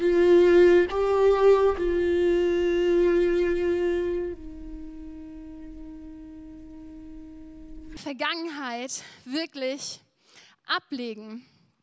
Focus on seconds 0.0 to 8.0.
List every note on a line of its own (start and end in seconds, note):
0.00 0.86 F4
0.90 1.75 G4
1.77 4.33 F4
4.33 7.97 D#4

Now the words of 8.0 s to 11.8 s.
Vergangenheit, wirklich ablegen,